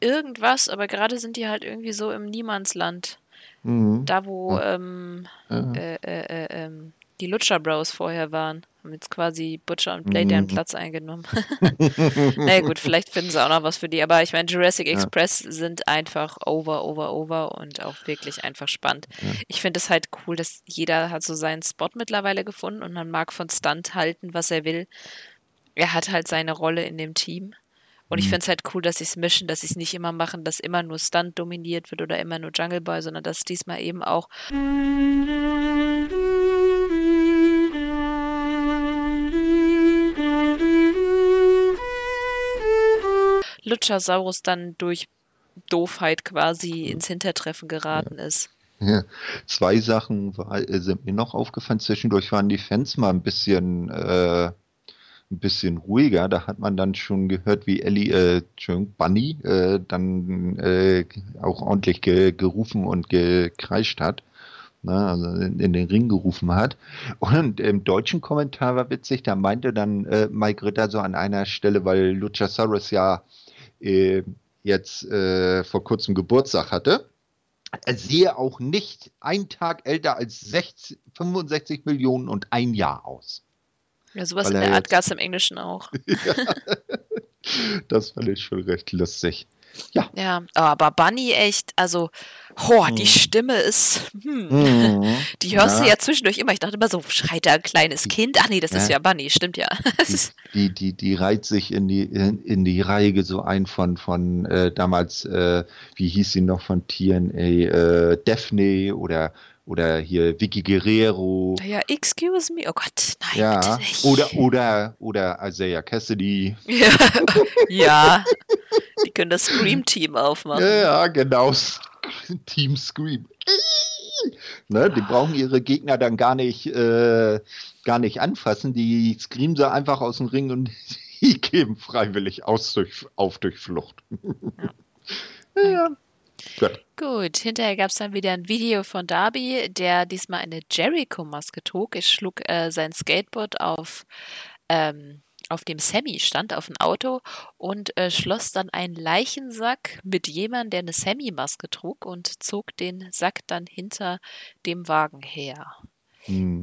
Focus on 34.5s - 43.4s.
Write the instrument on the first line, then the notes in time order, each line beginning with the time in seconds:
viola
34.50 C#4
35.26 D4
36.10 F#4
36.89 E4
37.72 D4
39.31 E4
40.16 D4
40.59 E4
40.93 F#4
41.78 B4
42.59 A4
43.02 G4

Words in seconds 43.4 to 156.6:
Luchasaurus dann durch Doofheit quasi ins Hintertreffen geraten ja. ist. Ja. Zwei Sachen war, äh, sind mir noch aufgefallen. Zwischendurch waren die Fans mal ein bisschen, äh, ein bisschen ruhiger. Da hat man dann schon gehört, wie Ellie, äh, Bunny, äh, dann äh, auch ordentlich ge gerufen und gekreischt hat. Ne, also in, in, den Ring gerufen hat. Und im deutschen Kommentar war witzig, da meinte dann äh, Mike Ritter so an einer Stelle, weil Luchasaurus ja äh, jetzt äh, vor kurzem Geburtstag hatte, er sehe auch nicht einen Tag älter als 60, 65 Millionen und ein Jahr aus. Ja, sowas in der Art gab es im Englischen auch. ja, das fand ich schon recht lustig. Ja. Ja, aber Bunny echt, also, oh, die hm. Stimme ist, hm, mhm. die hörst ja. du ja zwischendurch immer. Ich dachte immer so, schreit da ein kleines Kind? Ach nee, das ja. ist ja Bunny, stimmt ja. Die, die, die, reiht sich in die, in, in die Reihe so ein von, von äh, damals, äh, wie hieß sie noch von TNA, äh, Daphne oder oder hier Vicky Guerrero. Ja, excuse me. Oh Gott, nein, ja. bitte nicht. Oder, oder, oder Isaiah Cassidy. Ja, ja. Die können das Scream-Team aufmachen. Ja, ja, genau. Team Scream. Ne, die brauchen ihre Gegner dann gar nicht, äh, gar nicht anfassen. Die screamen sie einfach aus dem Ring und die geben freiwillig aus durch, auf durch Flucht. Ja. ja. Gut. Gut, hinterher gab es dann wieder ein Video von Darby, der diesmal eine Jericho-Maske trug. Er schlug äh, sein Skateboard auf, ähm, auf dem Sammy stand, auf ein Auto und äh, schloss dann einen Leichensack mit jemandem, der eine Sammy-Maske trug und zog den Sack dann hinter dem Wagen her. Mhm.